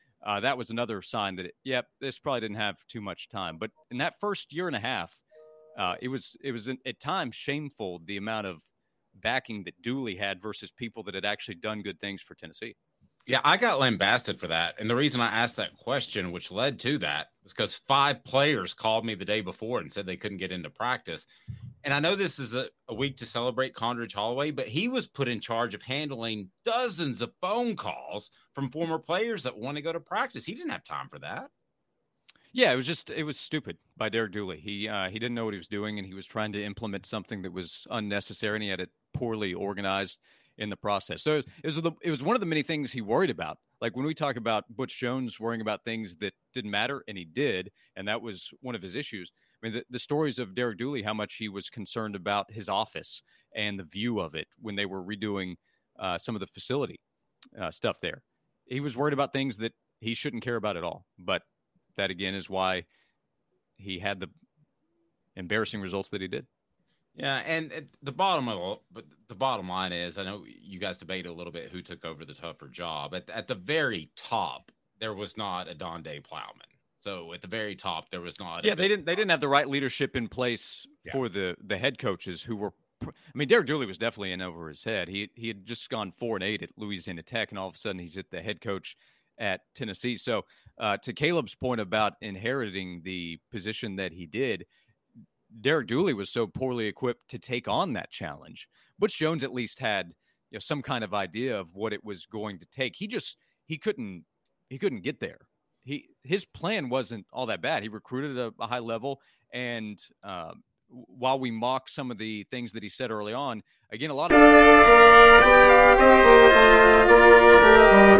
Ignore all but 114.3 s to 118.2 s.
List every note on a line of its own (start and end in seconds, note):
114.30 114.85 D4
114.30 114.85 A4
114.30 115.96 D5
114.30 115.41 F5
114.85 115.41 A#3
114.85 115.40 A#4
115.41 115.97 B3
115.41 116.49 G4
115.41 115.68 G5
115.68 115.96 F5
115.96 116.22 C4
115.96 117.07 C5
115.96 117.07 D#5
116.22 116.50 A#3
116.49 117.07 A3
116.49 117.60 F4
117.07 117.60 A#3
117.07 118.19 A#4
117.07 117.77 D5
117.60 117.88 A3
117.60 118.17 G4
117.77 118.19 D#5
117.90 118.18 G3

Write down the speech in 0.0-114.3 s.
uh, that was another sign that, it, yep, this probably didn't have too much time. But in that first year and a half, uh, it was it was at times shameful the amount of backing that Dooley had versus people that had actually done good things for Tennessee. Yeah, I got lambasted for that. And the reason I asked that question, which led to that, was because five players called me the day before and said they couldn't get into practice. And I know this is a, a week to celebrate Condridge Holloway, but he was put in charge of handling dozens of phone calls from former players that want to go to practice. He didn't have time for that. Yeah, it was just it was stupid by Derek Dooley. He uh, he didn't know what he was doing, and he was trying to implement something that was unnecessary, and he had it poorly organized in the process. So it was, the, it was one of the many things he worried about. Like when we talk about Butch Jones worrying about things that didn't matter, and he did, and that was one of his issues. I mean, the, the stories of Derek Dooley, how much he was concerned about his office and the view of it when they were redoing uh, some of the facility uh, stuff there. He was worried about things that he shouldn't care about at all. But that again is why he had the embarrassing results that he did. Yeah, and it, the bottom of but the bottom line is, I know you guys debate a little bit who took over the tougher job. At at the very top, there was not a Donde Plowman. So at the very top, there was not. Yeah, they didn't they didn't have the right leadership in place Yeah. for the the head coaches who were. I mean, Derek Dooley was definitely in over his head. He he had just gone four and eight at Louisiana Tech, and all of a sudden he's at the head coach at Tennessee. So, uh, to Caleb's point about inheriting the position that he did, Derek Dooley was so poorly equipped to take on that challenge. Butch Jones at least had you know some kind of idea of what it was going to take. He just he couldn't he couldn't get there. He his plan wasn't all that bad. He recruited a, a high level, and uh, while we mock some of the things that he said early on, again, a lot